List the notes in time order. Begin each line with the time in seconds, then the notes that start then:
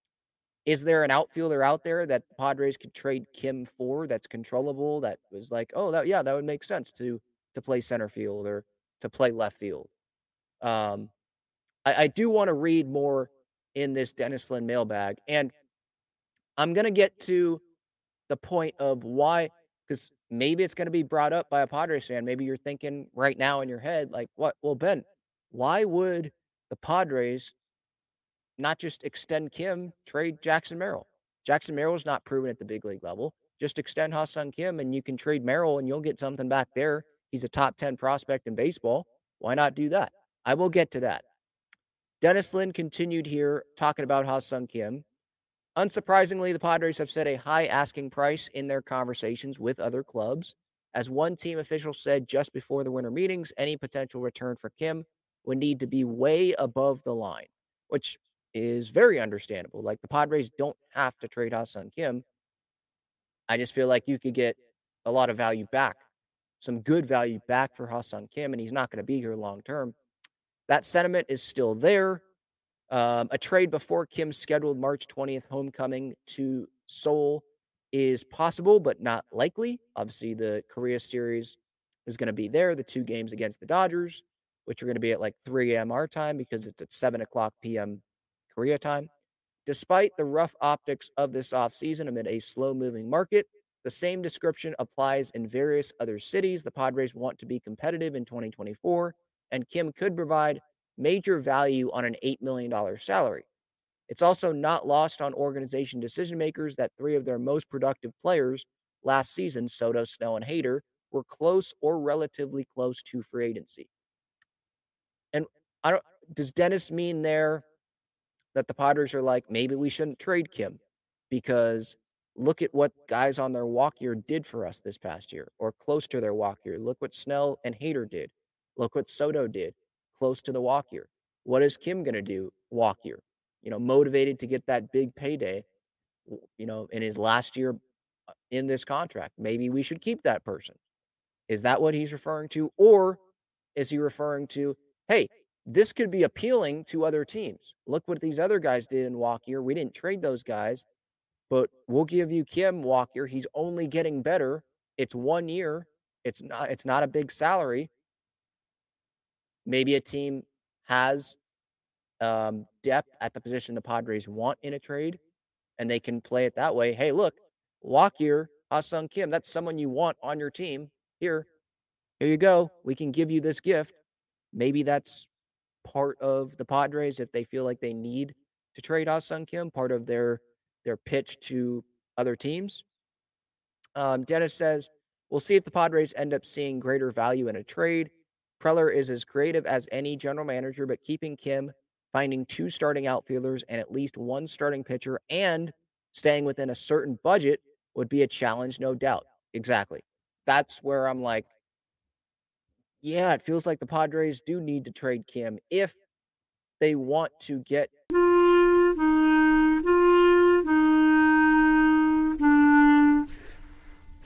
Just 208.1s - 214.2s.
208.10 F4
208.95 D#4
209.83 F4
210.63 D#4
212.39 D4